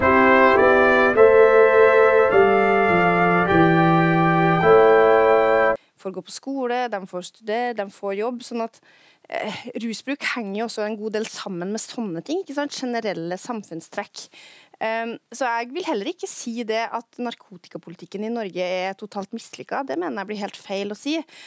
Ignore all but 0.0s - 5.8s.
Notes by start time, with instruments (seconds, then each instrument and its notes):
0.00 tuba C4, trombone E4, horn G4, trumpet C5
0.57 tuba B3, trumpet D5
1.13 tuba A3, trombone A4, horn C5, trumpet E5
2.31 tuba G3, horn D5, trumpet F5
2.89 tuba F3
3.45 tuba E3, trombone G4, trumpet G5
4.61 tuba A3, trombone E4, horn C#5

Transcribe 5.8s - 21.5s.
får gå på skole, de får studere, de får jobb. sånn at rusbruk henger jo også en god del sammen med sånne ting. ikke sant? Generelle samfunnstrekk. Um, så jeg vil heller ikke si det at narkotikapolitikken i Norge er totalt mislykka. Det mener jeg blir helt feil å si.